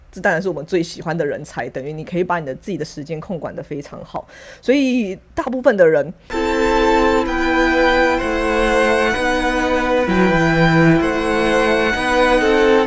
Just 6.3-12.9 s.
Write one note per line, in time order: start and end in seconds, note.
6.30 7.26 C4
6.30 9.14 E4
6.30 7.25 A4
6.30 7.24 A5
7.26 8.20 B3
7.26 8.17 B4
7.26 8.19 G5
8.17 9.15 A3
8.17 9.10 C5
8.17 10.07 F#5
9.11 10.07 B3
9.11 10.05 D#4
9.11 10.98 B4
10.05 10.30 F#3
10.05 11.92 E4
10.05 11.01 G5
10.30 11.00 E3
10.99 11.94 A3
10.99 11.93 C5
10.99 12.87 F#5
11.92 12.41 B3
11.92 12.85 D#4
11.92 12.41 B4
12.41 12.87 C4
12.41 12.87 A4